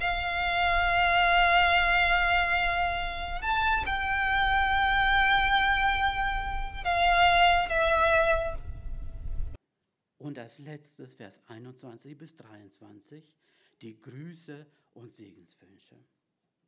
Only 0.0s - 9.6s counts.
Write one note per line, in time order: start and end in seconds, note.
0.00 3.41 F5
3.41 3.84 A5
3.86 6.83 G5
6.83 7.69 F5
7.69 8.54 E5